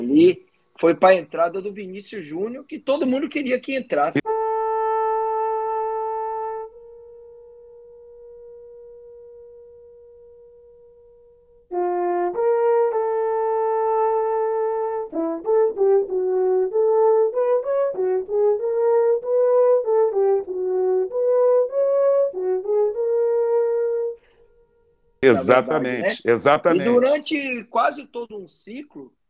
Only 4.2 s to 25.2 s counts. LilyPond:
\new Staff \with { instrumentName = "horn" } { \time 4/4 \tempo 4 = 96 a'1 | ais'1~ | ais'1 | f'4 ais'4 a'2~ |
a'4. e'8 a'8 g'8 fis'4 | a'4 b'8 cis''8 fis'8 gis'8 ais'4 | b'4 a'8 g'8 fis'4 b'4 | cis''4 fis'8 gis'8 ais'2 | }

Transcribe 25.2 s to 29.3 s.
Exatamente, verdade, né? exatamente. E durante quase todo um ciclo,